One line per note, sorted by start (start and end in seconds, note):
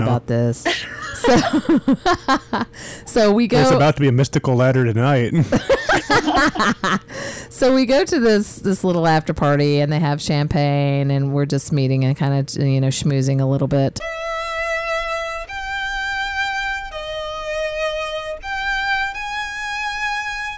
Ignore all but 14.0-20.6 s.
14.00 15.46 E5
15.48 16.91 G5
16.91 18.37 D#5
18.42 19.14 G5
19.14 20.58 G#5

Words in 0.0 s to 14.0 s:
about this. So, so we There's go. about to be a mystical ladder tonight. so we go to this this little after party, and they have champagne, and we're just meeting and kind of you know schmoozing a little bit.